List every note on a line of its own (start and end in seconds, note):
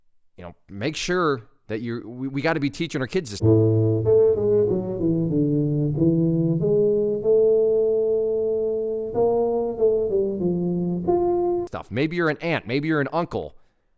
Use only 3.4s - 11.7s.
3.40 4.04 A2
4.04 4.35 A3
4.35 4.67 G#3
4.69 4.99 F#3
4.99 5.29 E3
5.29 5.93 D3
5.97 6.59 E3
6.59 7.22 G#3
7.22 9.14 A3
9.14 9.77 A#3
9.77 10.09 A3
10.10 10.39 G3
10.39 11.03 F3
11.07 11.67 F4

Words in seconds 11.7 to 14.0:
stuff. Maybe you're an aunt, maybe you're an uncle.